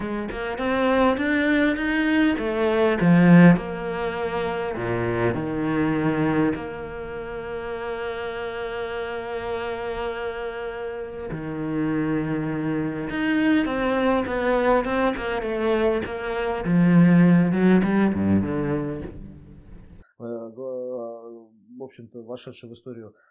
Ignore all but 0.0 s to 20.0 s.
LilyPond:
\new Staff \with { instrumentName = "cello" } { \time 4/4 \tempo 4 = 101 gis8 ais8 c'4 d'4 dis'4 | a4 f4 ais2 | ais,4 dis2 ais4~ | ais1~ |
ais2. dis4~ | dis2 dis'4 c'4 | b4 c'8 ais8 a4 ais4 | f4. fis8 g8 g,8 d4 | }